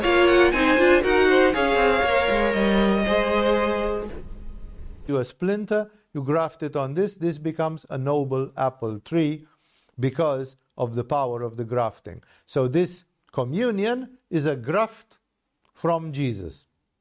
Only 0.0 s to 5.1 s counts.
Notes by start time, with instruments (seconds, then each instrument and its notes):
0.00 cello A#3, viola F4, violin C#5 F5
0.27 violin F#5
0.51 cello C4, viola D#4, violin C5 G#5
0.77 cello D4, viola F4
1.01 cello D#4, viola F#4, violin A#4 F#5
1.29 violin C5
1.53 cello C#4, viola G#4, violin C#5 F5
1.75 cello C4
2.02 cello A#3, viola A#4
2.29 cello G#3
2.52 cello G3, violin D#5
3.04 cello G#3, viola G#4, violin C5